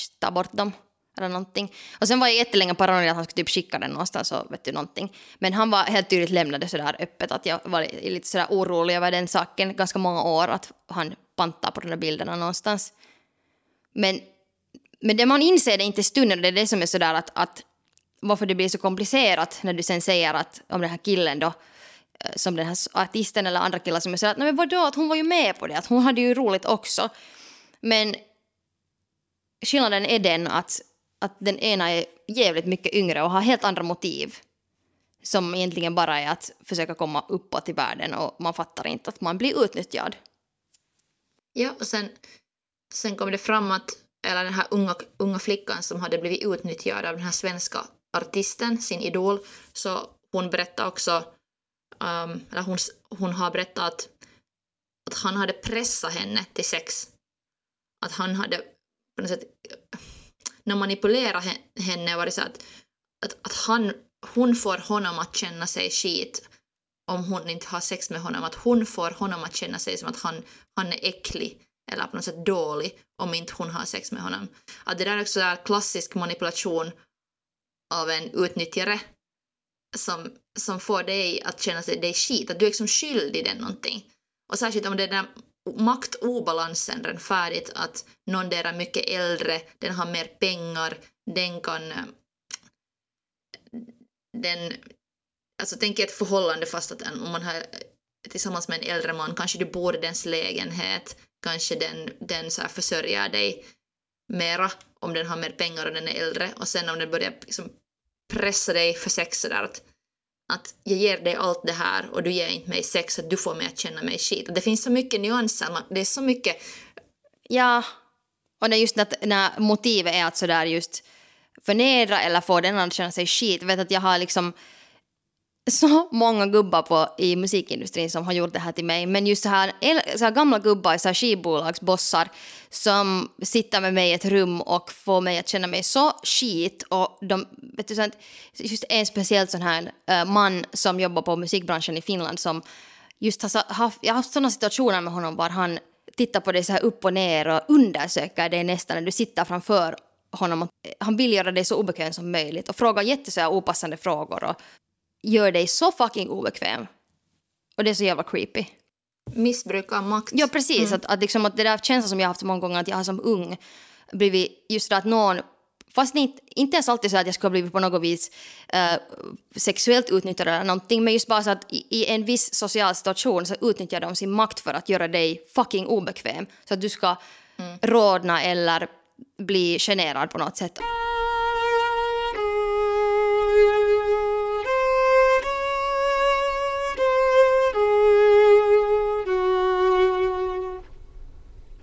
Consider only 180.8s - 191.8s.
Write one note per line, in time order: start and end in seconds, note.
180.80 182.34 A#4
182.35 184.65 G#4
184.65 185.42 C5
185.42 186.96 C#5
186.97 187.72 C5
187.72 189.25 G#4
189.25 190.79 F#4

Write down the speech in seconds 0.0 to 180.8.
ta bort dem. Eller någonting. Och sen var jag jättelänge paranoid att han skulle typ skicka den någonstans och vet du någonting. Men han var helt tydligt lämnade sådär öppet att jag var lite sådär orolig över den saken ganska många år att han pantar på de där bilderna någonstans. Men, men det man inser det inte i stunden, det är det som är sådär att, att varför det blir så komplicerat när du sen säger att om den här killen då eh, som den här artisten eller andra killar som säger att nej men vadå att hon var ju med på det, att hon hade ju roligt också. Men skillnaden är den att, att den ena är jävligt mycket yngre och har helt andra motiv. Som egentligen bara är att försöka komma uppåt i världen och man fattar inte att man blir utnyttjad. Ja, och sen, sen kom det fram att, eller den här unga, unga flickan som hade blivit utnyttjad av den här svenska artisten, sin idol, så hon berättade också, um, eller hon, hon har berättat att, att han hade pressat henne till sex. Att han hade på något sätt, när manipulerade henne var det så att, att, att han, hon får honom att känna sig skit om hon inte har sex med honom, att hon får honom att känna sig som att han, han är äcklig eller på något sätt dålig om inte hon har sex med honom. Att det där är också där klassisk manipulation av en utnyttjare som, som får dig att känna sig dig skit, att du är liksom skyldig den någonting. Och särskilt om det är den maktobalansen redan färdigt, att någon där är mycket äldre, den har mer pengar, den kan... Den, alltså tänk ett förhållande fast att om man har tillsammans med en äldre man, kanske du bor i dens lägenhet, kanske den, den så här försörjer dig mera om den har mer pengar och den är äldre. Och sen om den börjar liksom pressa dig för sex sådär att, att jag ger dig allt det här och du ger inte mig sex att du får mig att känna mig skit. Det finns så mycket nyanser, det är så mycket... Ja, och det är just när, när motivet är att sådär just förnedra eller få den andra att känna sig skit. Jag vet att jag har liksom så många gubbar på, i musikindustrin som har gjort det här till mig. Men just så här, så här gamla gubbar, så här skivbolagsbossar som sitter med mig i ett rum och får mig att känna mig så skit. Och de, vet du, sånt, just en speciellt sån här uh, man som jobbar på musikbranschen i Finland som just har haft, jag har haft sådana situationer med honom var han tittar på dig så här upp och ner och undersöker dig nästan när du sitter framför honom. Han vill göra dig så obekväm som möjligt och frågar jätte opassande frågor. Och gör dig så fucking obekväm. Och det är så jävla creepy. Missbruk av makt. Ja, precis. Mm. Att, att, liksom, att det där känslan som jag haft många gånger att jag har som ung blivit just det att någon Fast inte, inte ens alltid så att jag skulle ha blivit på något vis uh, sexuellt utnyttjad eller någonting, men just bara så att i, i, en viss social situation så utnyttjar de sin makt för att göra dig fucking obekväm. Så att du ska mm. rodna eller bli generad på något sätt.